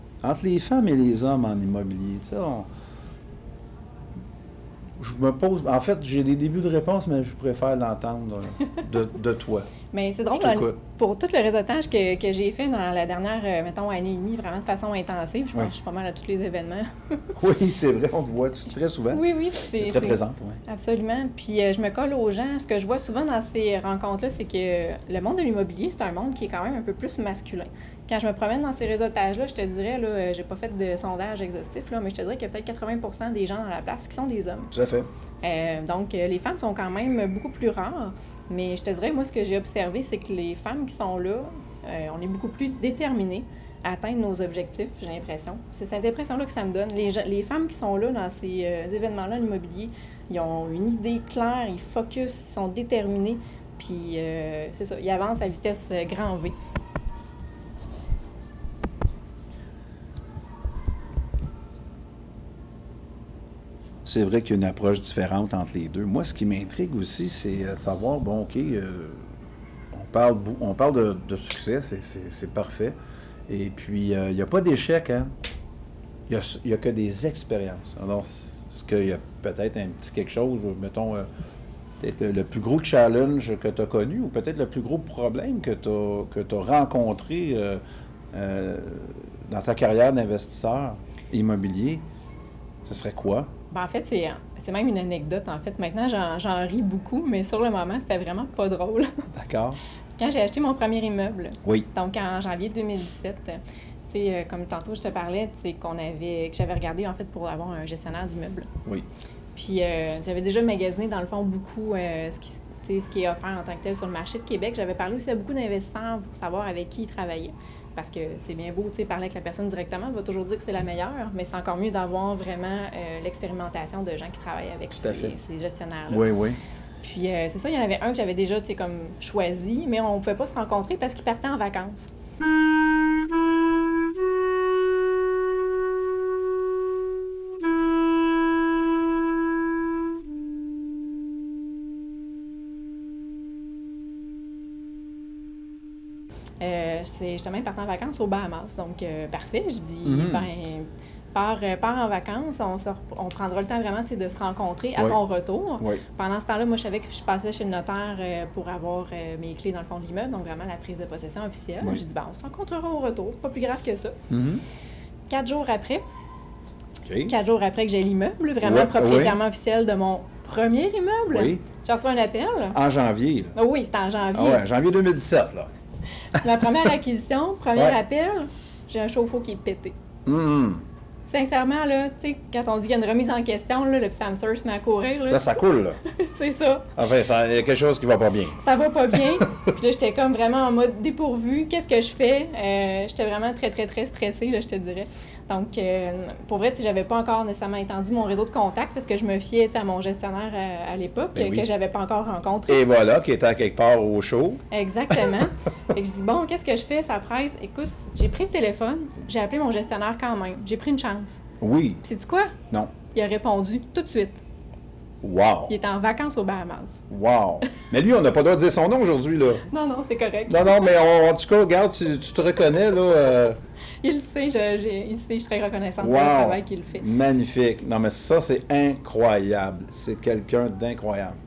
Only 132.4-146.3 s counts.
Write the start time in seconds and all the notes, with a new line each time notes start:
132.40 D#4
133.29 E4
134.13 F#4
137.61 E4
140.21 D4